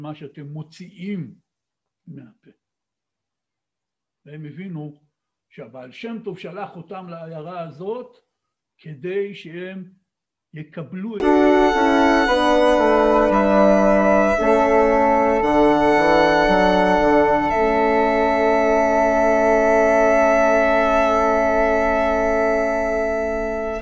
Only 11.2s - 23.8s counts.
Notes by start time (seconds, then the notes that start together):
11.20 D4 F#4 A4 F#5
11.74 C#4 E4
12.26 B3 D4 B4
12.77 A3
13.29 G3 E5
14.37 A3 C#4 A4
15.41 D3 D4 F#5
15.97 E3
16.47 F#3
17.00 D3
17.50 A3 C#4 E5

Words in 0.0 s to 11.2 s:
מה שאתם מוציאים מהפה. והם הבינו שהבעל שם טוב שלח אותם לעיירה הזאת כדי שהם יקבלו